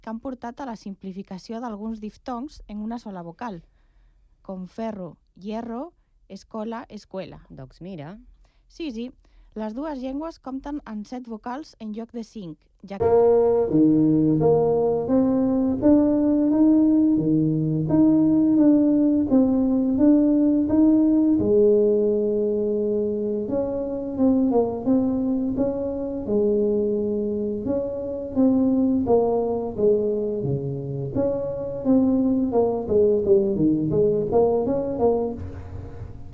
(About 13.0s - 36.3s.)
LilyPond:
\new Staff \with { instrumentName = "tuba" } { \time 4/4 \tempo 4 = 86 ais4 dis4 ais4 c'4 | d'4 dis'4 dis4 dis'4 | d'4 c'4 d'4 dis'4 | gis2. cis'4 |
c'8 ais8 c'4 cis'4 gis4~ | gis4 cis'4 c'4 ais4 | gis4 cis4 cis'4 c'4 | ais8 gis8 g8 dis8 gis8 ais8 cis'8 ais8 | }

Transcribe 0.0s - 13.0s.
que han portat a la simplificació d'alguns diftongs en una sola vocal, com ferro, hierro, escola, escuela. Doncs mira. Sí, sí. Les dues llengües compten amb set vocals en lloc de cinc, ja